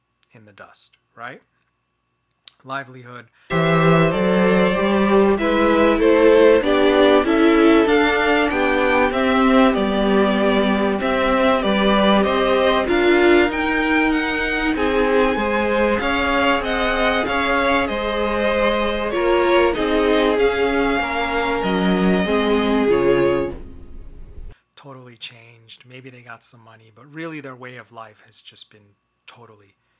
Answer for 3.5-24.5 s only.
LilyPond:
<<
  \new Staff \with { instrumentName = "violin" } { \time 4/4 \tempo 4 = 96 e''4 d''2 e''4 | c''4 d''4 e''4 f''4 | g''4 e''4 d''2 | e''4 d''4 dis''4 f''4 |
g''4 fis''4 gis''2 | f''4 fis''4 f''4 dis''4~ | dis''4 cis''4 dis''4 f''4~ | f''4 dis''2 cis''4 | }
  \new Staff \with { instrumentName = "violin" } { \time 4/4 c''2. b'4 | a'4 g'4 a'2 | g'1~ | g'4 b'4 c''4 ais'4~ |
ais'2 gis'4 c''4 | cis''4 dis''4 cis''4 c''4~ | c''4 ais'4 gis'2 | ais'2 gis'2 | }
  \new Staff \with { instrumentName = "viola" } { \time 4/4 g'4 a'4 g'4 e'4~ | e'4 d'4 e'4 d'4~ | d'4 c'4 b2 | c'4 g'2 f'4 |
dis'2. gis'4~ | gis'1~ | gis'4 f'4 dis'4 cis'4~ | cis'2 c'4 f'4 | }
  \new Staff \with { instrumentName = "cello" } { \time 4/4 e4 fis4 g4 gis4 | a4 b4 cis'4 d'4 | b4 c'4 g2 | c'4 g4 c'4 d'4 |
dis'2 c'4 gis4 | cis'4 c'4 cis'4 gis4~ | gis4 ais4 c'4 cis'4 | ais4 fis4 gis4 cis4 | }
>>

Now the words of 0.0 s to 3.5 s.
in the dust, right? Livelihood